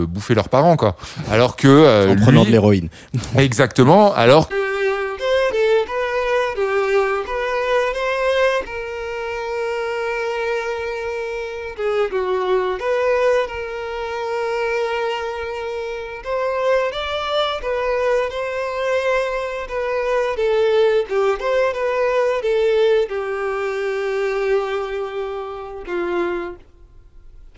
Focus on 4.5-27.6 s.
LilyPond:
\new Staff \with { instrumentName = "violin" } { \time 4/4 \tempo 4 = 87 g'4 c''8 a'8 b'4 g'4 | b'4 c''4 ais'2~ | ais'2~ ais'8 gis'8 fis'4 | b'4 ais'2.~ |
ais'4 c''4 d''4 b'4 | c''2 b'4 a'4 | g'8 c''8 b'4 a'4 g'4~ | g'2. f'4 | }